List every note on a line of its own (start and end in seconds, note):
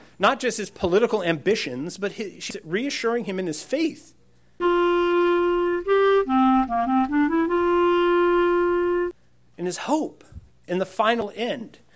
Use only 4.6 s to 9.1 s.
4.60 5.83 F4
5.85 6.25 G4
6.25 6.66 C4
6.67 6.85 A#3
6.85 7.06 C4
7.08 7.28 D4
7.28 7.47 E4
7.47 9.11 F4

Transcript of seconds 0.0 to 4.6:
Not just his political ambitions, but his, she's reassuring him in his faith,